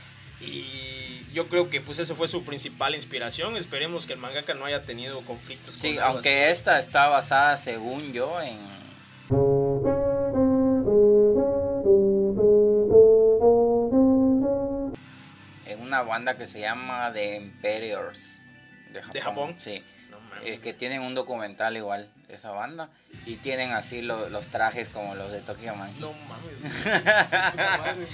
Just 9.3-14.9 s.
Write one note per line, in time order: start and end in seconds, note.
9.30 9.81 C#3
9.84 10.33 C#4
10.33 10.84 C4
10.85 11.34 G#3
11.34 11.84 C#4
11.84 12.35 G3
12.36 12.88 G#3
12.89 13.40 A3
13.40 13.91 A#3
13.91 14.41 C4
14.41 14.92 C#4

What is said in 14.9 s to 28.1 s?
en una banda que se llama The Emperors de Japón. Japón? Sí, Eh, que tienen un documental igual, esa banda, y tienen así lo- los trajes como los de Tokyo Man. No mames. güey.